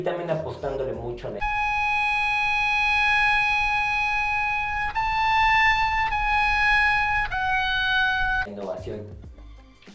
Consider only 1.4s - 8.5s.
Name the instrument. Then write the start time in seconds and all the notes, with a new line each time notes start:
oboe
1.40 G#5
4.94 A5
6.11 G#5
7.30 F#5